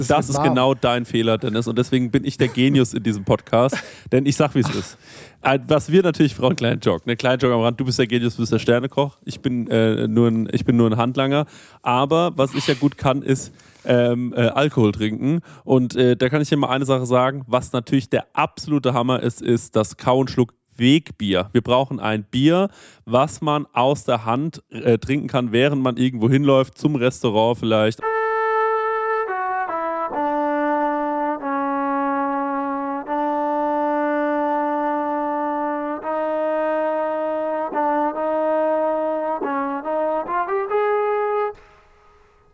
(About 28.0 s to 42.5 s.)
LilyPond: \new Staff \with { instrumentName = "trombone" } { \time 4/4 \tempo 4 = 142 a'2. fis'4 | e'4 d'2. | cis'1 | d'1~ |
d'2. dis'4~ | dis'2. d'4 | dis'2. cis'4 | dis'4 f'8 g'8 gis'2 | }